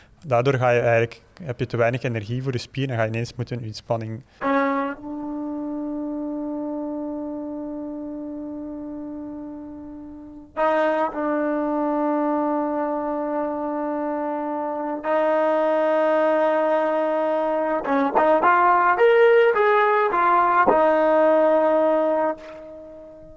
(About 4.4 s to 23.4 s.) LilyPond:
\new Staff \with { instrumentName = "trombone" } { \time 4/4 \tempo 4 = 107 cis'4 d'2.~ | d'1~ | d'2. dis'4 | d'1~ |
d'2. dis'4~ | dis'1 | cis'8 dis'8 f'4 ais'4 gis'4 | f'4 dis'2. | }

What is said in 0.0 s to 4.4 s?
daardoor ga je eigenlijk, heb je te weinig energie voor je spier en ga je ineens moeten je inspanning